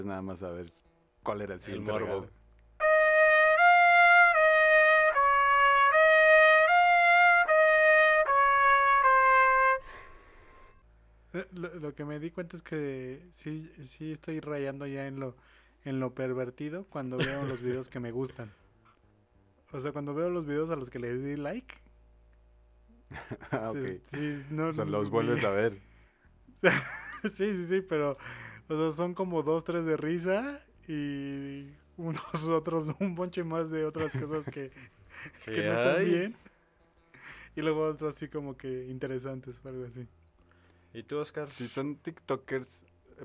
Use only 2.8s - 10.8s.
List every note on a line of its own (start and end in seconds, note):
2.80 3.57 D#5
3.57 4.33 F5
4.33 5.11 D#5
5.14 5.92 C#5
5.92 6.67 D#5
6.67 7.45 F5
7.47 8.25 D#5
8.26 9.03 C#5
9.03 9.81 C5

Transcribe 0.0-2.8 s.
nada más a ver cuál era el El siguiente morbo. regalo.